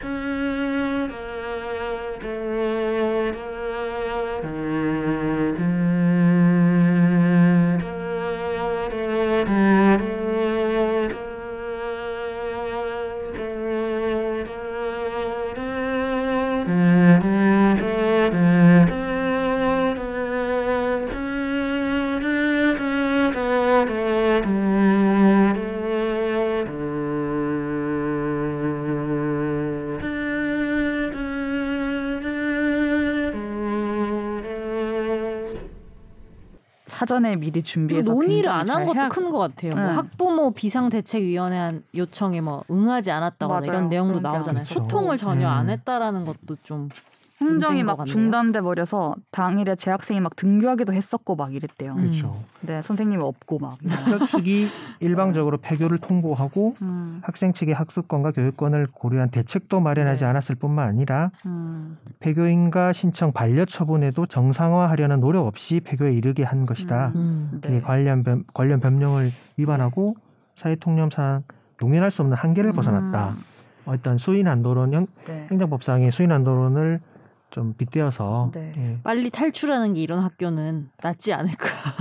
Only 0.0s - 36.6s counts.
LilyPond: \new Staff \with { instrumentName = "cello" } { \time 4/4 \tempo 4 = 54 cis'4 ais4 a4 ais4 | dis4 f2 ais4 | a8 g8 a4 ais2 | a4 ais4 c'4 f8 g8 |
a8 f8 c'4 b4 cis'4 | d'8 cis'8 b8 a8 g4 a4 | d2. d'4 | cis'4 d'4 gis4 a4 | }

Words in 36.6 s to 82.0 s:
사전에 미리 준비해서 논의를 안 한 것도 큰 것 같아요. 뭐 네. 뭐 학부모 비상대책위원회 요청에 뭐 응하지 않았다거나 맞아요. 이런 내용도 나오잖아요. 그렇죠. 소통을 전혀 음. 안 했다라는 것도 좀 행정이 막 중단돼 버려서 당일에 재학생이 막 등교하기도 했었고 막 이랬대요. 그렇죠. 네, 선생님이 없고 막. 학교 측이 일방적으로 폐교를 통보하고 음. 학생 측의 학습권과 교육권을 고려한 대책도 마련하지 네. 않았을 뿐만 아니라 음. 폐교인가 신청 반려 처분에도 정상화하려는 노력 없이 폐교에 이르게 한 것이다. 음. 음. 네. 관련 변, 관련 법령을 위반하고 사회 통념상 용인할 수 없는 한계를 음. 벗어났다. 일단 수인 한도론 네. 행정법상의 수인 한도론을 좀 빗대어서 네. 예. 빨리 탈출하는 게 이런 학교는 낫지 않을까.